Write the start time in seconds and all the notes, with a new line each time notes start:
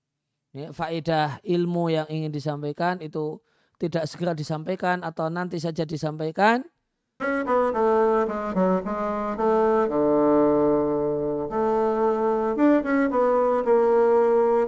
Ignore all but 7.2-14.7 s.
7.20 C#4
7.46 B3
7.73 A3
8.27 G#3
8.54 F#3
8.85 G#3
9.36 A3
9.88 D3
11.49 A3
12.55 D4
12.83 C#4
13.10 B3
13.64 A#3